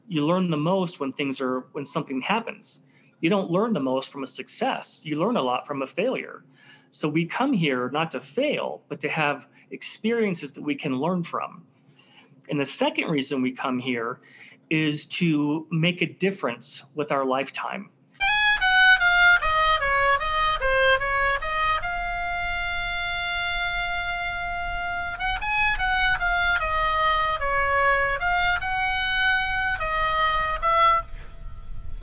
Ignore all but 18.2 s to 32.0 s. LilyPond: \new Staff \with { instrumentName = "oboe" } { \time 4/4 \tempo 4 = 150 gis''4 fis''4 f''4 dis''4 | cis''4 dis''4 c''4 cis''4 | dis''4 f''2.~ | f''1~ |
f''4. fis''8 gis''4 fis''4 | f''4 dis''2 cis''4~ | cis''4 f''4 fis''2~ | fis''4 dis''2 e''4 | }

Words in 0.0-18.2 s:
You learn the most when things are when something happens. You don't learn the most from a success. You learn a lot from a failure. So we come here not to fail but to have experiences that we can learn from. And the second reason we come here is to make a difference with our lifetime